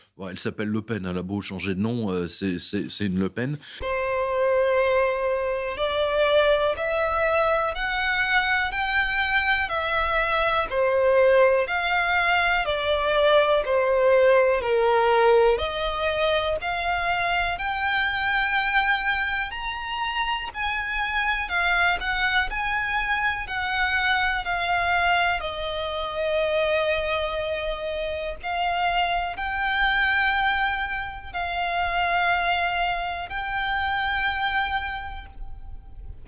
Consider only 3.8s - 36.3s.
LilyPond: \new Staff \with { instrumentName = "violin" } { \time 4/4 \tempo 4 = 61 c''2 d''4 e''4 | fis''4 g''4 e''4 c''4 | f''4 d''4 c''4 ais'4 | dis''4 f''4 g''2 |
ais''4 gis''4 f''8 fis''8 gis''4 | fis''4 f''4 dis''2~ | dis''4 f''4 g''2 | f''2 g''2 | }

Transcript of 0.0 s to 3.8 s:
Bon, elle s'appelle Le Pen, elle a beau changer de nom, euh, c'est une Le Pen.